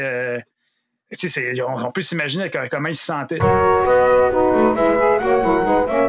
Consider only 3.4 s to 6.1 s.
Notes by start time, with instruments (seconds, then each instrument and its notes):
3.40 double bass F#3, saxophone F#4, horn A#4, flute C#5
3.84 double bass B3, horn B4, flute D#5
4.29 saxophone D#4, horn F#4, flute B4
4.54 double bass A3
4.73 double bass G#3, saxophone E4, horn B4, flute E5
4.97 saxophone G#4
5.18 double bass A#3, saxophone F#4, horn C#5, flute F#5
5.41 double bass F#3, saxophone E4, horn A#4
5.63 double bass G#3, saxophone D#4, horn B4
5.86 double bass A#3, saxophone C#4, horn C#5, flute E5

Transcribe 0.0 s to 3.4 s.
Euh, on, peut s'imaginer comment il se sentait.